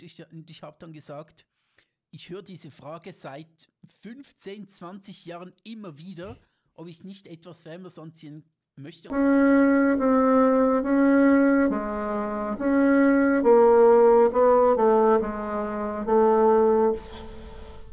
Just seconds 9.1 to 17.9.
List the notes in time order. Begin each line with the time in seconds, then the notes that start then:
9.10 C#4
9.98 C4
10.82 C#4
11.69 G#3
12.58 C#4
13.43 A#3
14.32 B3
14.76 A3
15.21 G#3
16.05 A3